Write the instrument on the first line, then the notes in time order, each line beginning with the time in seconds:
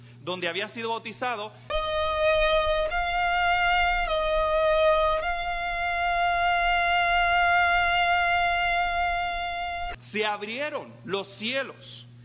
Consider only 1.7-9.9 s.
violin
1.70 D#5
2.90 F5
4.07 D#5
5.21 F5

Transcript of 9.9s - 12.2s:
se abrieron los cielos